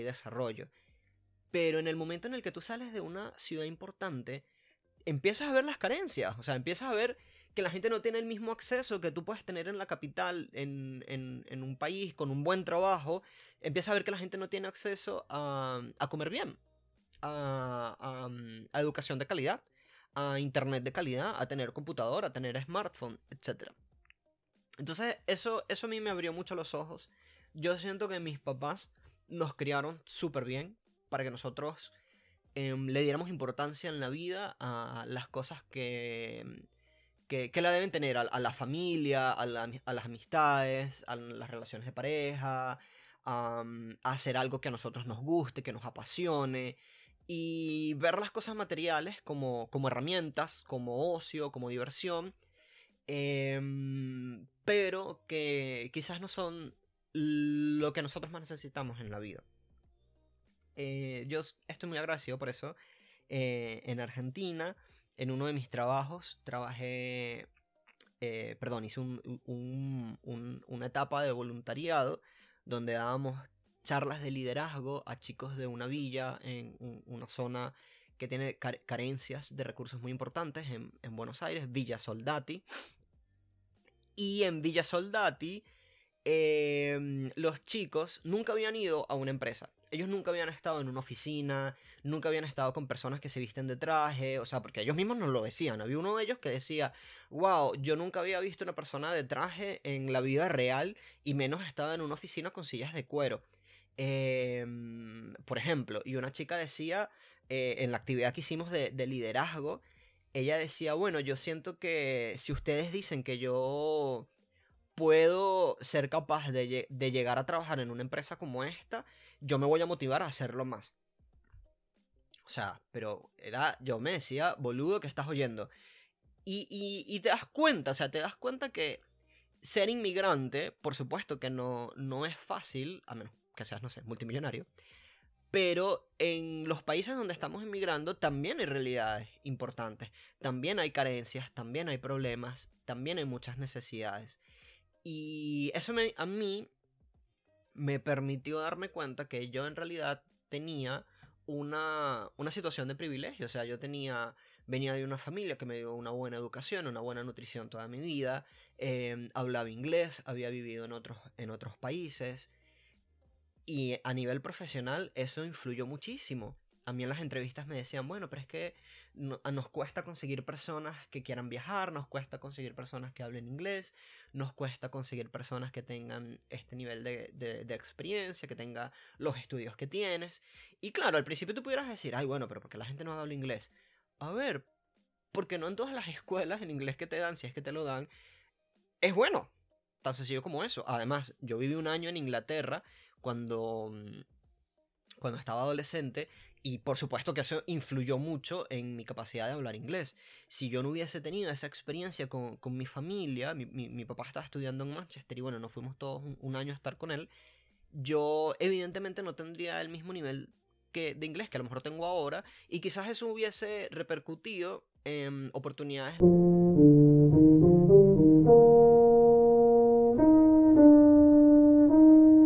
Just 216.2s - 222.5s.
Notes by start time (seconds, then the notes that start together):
216.20 F3
216.74 D3
217.32 D#3
217.62 F3
217.88 G3
218.15 D#3
218.45 A#3
220.17 D#4
220.76 D4
221.89 D#4